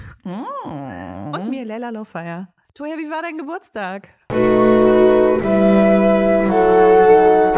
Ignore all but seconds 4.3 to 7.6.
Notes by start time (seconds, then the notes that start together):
4.30 A3 D#4 F#4 B4
5.40 G3 E4 B4 E5
6.46 F#3 A4 F#5
7.04 D#4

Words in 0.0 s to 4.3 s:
Und mir, Leila Lofeyer. Toya, wie war dein Geburtstag?